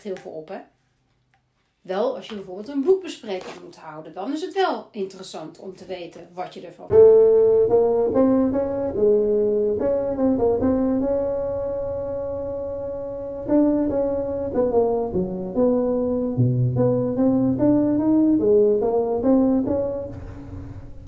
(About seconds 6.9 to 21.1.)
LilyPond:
\new Staff \with { instrumentName = "tuba" } { \time 4/4 \tempo 4 = 146 a2 ais4 c'4 | cis'4 gis2 cis'4 | c'8 ais8 c'4 cis'2~ | cis'1 |
d'4 cis'4. b8 ais4 | fis4 b2 b,4 | b4 c'4 d'4 dis'4 | gis4 ais4 c'4 cis'4 | }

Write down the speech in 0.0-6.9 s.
heel veel op, hè? Wel, als je bijvoorbeeld een boekbespreking moet houden, dan is het wel interessant om te weten wat je ervan